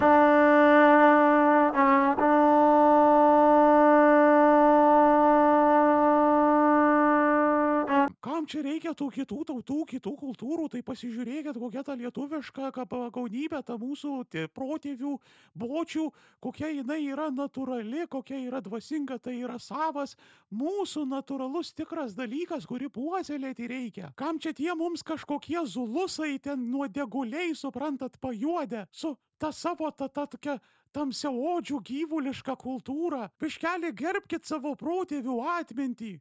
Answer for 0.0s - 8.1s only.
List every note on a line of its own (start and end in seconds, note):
0.00 1.73 D4
1.73 2.17 C#4
2.19 7.87 D4
7.87 8.08 C#4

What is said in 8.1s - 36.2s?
kam čia reikia tų kitų tautų, kitų kultūrų, tai pasižiūrėkit, kokia ta lietuviška gaunybė, ta mūsų protėvių bočių, kokia jinai yra natūrali, kokia yra dvasinga, tai yra savas, mūsų natūralus tikras dalykas, kurį puoselėti reikia. Kam čia tie mums kažkokie zulusai ten nuodeguliai, suprantat, pajuodę, su tą savo, tą, tą tokią tamsiaodžių gyvulišką kultūrą. Piškelį gerbkite savo protėvių atmintį.